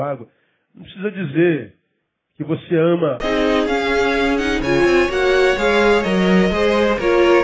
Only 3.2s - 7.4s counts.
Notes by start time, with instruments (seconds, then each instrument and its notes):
3.20 cello C4, viola D#4, violin G#4 D#5
3.66 cello C#4, viola C#4, violin F5
4.37 viola D#4, violin F#5
4.60 cello C#3, viola F4, violin C#5 G#5
4.84 cello C4
5.09 cello A#3, viola F#4, violin F#5
5.57 cello G#3, viola G#4, violin F5
6.02 cello F#3, viola A#4, violin D#5
6.50 cello G#3, viola G#4, violin C5
6.98 cello A#3, viola F4, violin A#4 C#5